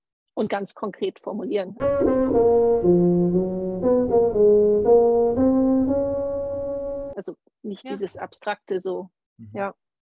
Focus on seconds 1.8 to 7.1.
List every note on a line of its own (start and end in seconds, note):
1.80 2.05 C#4
2.06 2.31 C4
2.33 2.82 A#3
2.82 3.33 F3
3.33 3.82 F#3
3.82 4.07 B3
4.10 4.33 A#3
4.33 4.84 G#3
4.84 5.35 A#3
5.36 5.87 C4
5.87 7.13 C#4